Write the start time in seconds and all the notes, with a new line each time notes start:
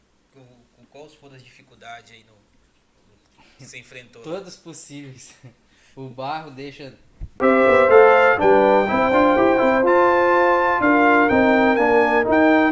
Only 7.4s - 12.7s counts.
7.40 C4 G4 C5 E5
7.68 B3
7.88 A3 A4 F5
8.37 G3 D4 B4 G5
8.87 C4 E4 C5
9.11 D4 F4
9.36 E4 G4
9.57 C4 E4
9.82 F4 A5
10.80 D4 A#4 F5
11.29 C4 D#4 G5
11.75 A#3 D4 G#5
12.24 D#4
12.31 G5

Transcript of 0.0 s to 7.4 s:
Com, com quais foram as dificuldades aí no, no que você enfrentou? Todos possíveis. O barro deixa